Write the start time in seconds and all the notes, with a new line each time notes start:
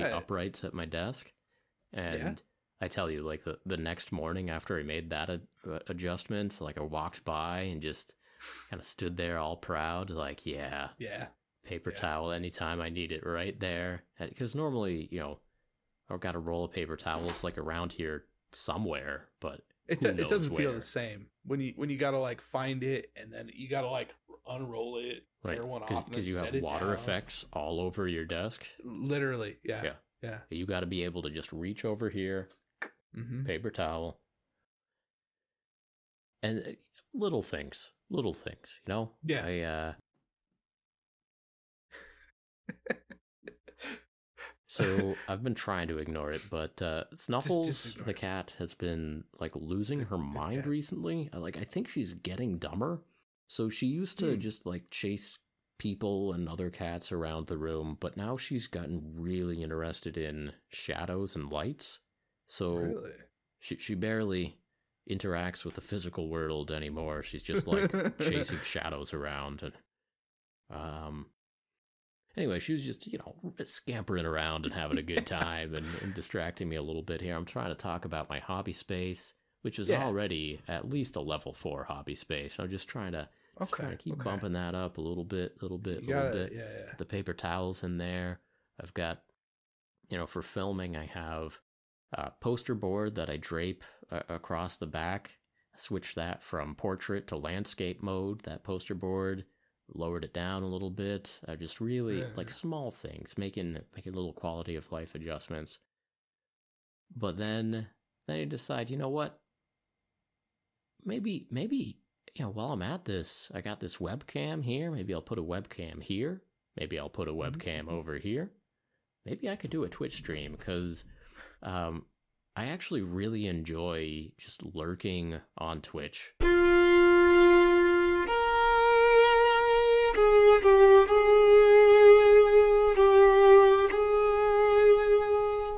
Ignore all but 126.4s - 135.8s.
126.42 F4
128.26 A#4
130.15 G#4
130.62 G4
131.08 G#4
132.95 G4
133.90 G#4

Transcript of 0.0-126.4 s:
the uprights at my desk, and Yeah. I tell you, like the the next morning after I made that ad- uh, adjustment, like I walked by and just kind of stood there all proud, like yeah, Yeah. paper Yeah. towel anytime I need it right there. Because normally, you know, I've got a roll of paper towels like around here somewhere, but It, do- it doesn't feel the same when you when you gotta like find it and then you gotta like unroll it, right tear one off, because you have water down. effects all over your desk. Literally, yeah, Yeah. yeah. You got to be able to just reach over here, hmm paper towel, and uh, little things, little things, you know. Yeah. I uh. So I've been trying to ignore it, but uh, Snuffles, just ignore the cat, has been like losing her mind recently. Like I think she's getting dumber. So she used to Hmm. just like chase people and other cats around the room, but now she's gotten really interested in shadows and lights. So really. she she barely interacts with the physical world anymore. She's just like chasing shadows around and um anyway she was just you know scampering around and having a good time and, and distracting me a little bit here i'm trying to talk about my hobby space which is Yeah. already at least a level four hobby space i'm just trying to, trying to keep okay. bumping that up a little bit little bit You little got bit. Yeah, yeah. the paper towels in there. I've got, you know, for filming, I have a poster board that I drape uh, across the back. I switched that from portrait to landscape mode. That poster board lowered it down a little bit. I just really like small things, making making little quality of life adjustments. But then, then I decide, you know what? Maybe, maybe you know, while I'm at this, I got this webcam here. Maybe I'll put a webcam here. Maybe I'll put a webcam over here. Maybe I could do a Twitch stream because um, I actually really enjoy just lurking on Twitch.